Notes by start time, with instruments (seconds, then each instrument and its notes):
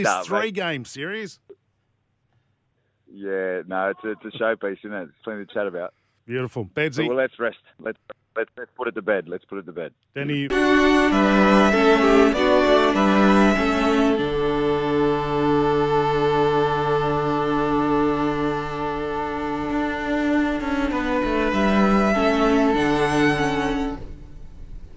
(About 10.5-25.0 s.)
10.50 viola D4, cello D4, violin F#4 F#5
11.11 cello G3, violin B4 E5
11.71 cello A3, viola C#4, violin A4
12.01 violin G4
12.32 cello B3, viola D4, violin F#4 D5
12.65 cello A3
12.94 cello G3, violin B4 E5
13.54 cello A3, viola C#4, violin A4
14.17 cello D3, viola D4, violin F#5
19.70 cello D4
20.60 cello C#4
20.91 cello B3, violin B4
21.24 cello A3
21.52 cello G3, violin E5
22.13 cello A3, viola C#4, violin A4
22.73 cello D3, viola D4, violin F#5
23.36 viola C#4